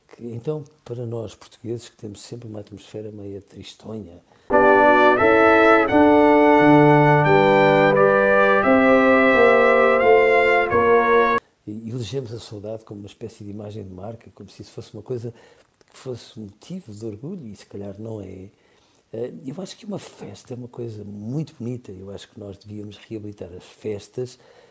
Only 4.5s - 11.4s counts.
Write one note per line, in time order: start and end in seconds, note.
4.50 5.19 B3
4.50 5.18 D4
4.50 4.84 G4
4.50 5.17 D5
4.86 5.19 F#4
5.17 5.89 C#4
5.17 5.88 E4
5.17 5.87 A4
5.17 5.86 E5
5.87 7.95 D4
5.87 6.59 D4
5.87 7.26 A4
5.87 7.24 F#5
6.59 7.25 D3
7.24 8.63 G3
7.24 8.64 B4
7.24 7.93 G5
7.95 10.01 G4
7.95 8.63 D5
8.63 9.33 C4
8.63 10.71 C5
8.63 9.99 E5
9.34 10.02 A#3
9.99 10.71 A3
9.99 11.38 F4
9.99 10.68 F5
10.70 11.38 A#3
10.70 11.38 A#4
10.70 11.38 C#5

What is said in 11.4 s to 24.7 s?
e elegemos a saudade como uma espécie de imagem de marca, como se isso fosse uma coisa que fosse motivo de orgulho, e se calhar não é. Eh, eu acho que uma festa é uma coisa muito bonita, eu acho que nós devíamos reabilitar as festas